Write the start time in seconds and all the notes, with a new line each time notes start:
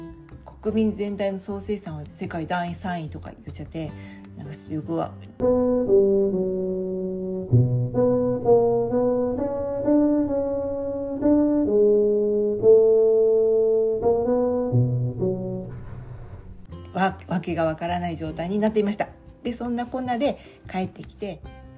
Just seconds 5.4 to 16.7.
5.40 B3
5.87 G3
6.31 F#3
7.51 B2
7.94 B3
8.44 A#3
8.89 B3
9.37 C#4
9.84 D4
10.27 C#4
11.21 D4
11.65 G#3
12.61 A3
14.02 A#3
14.25 B3
14.71 B2
15.19 F#3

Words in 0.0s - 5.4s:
国民全体の総生産は世界第3位とか言っちゃって なんかよくは